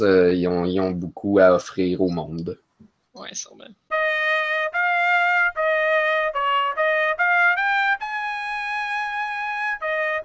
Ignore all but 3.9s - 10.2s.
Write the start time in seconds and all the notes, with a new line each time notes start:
3.90 D#5
4.73 F5
5.55 D#5
6.33 C#5
6.76 D#5
7.18 F5
7.56 G5
7.99 G#5
9.80 D#5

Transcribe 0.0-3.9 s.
euh, ils, ont, ils ont beaucoup à offrir au monde. Ouais, sûrement.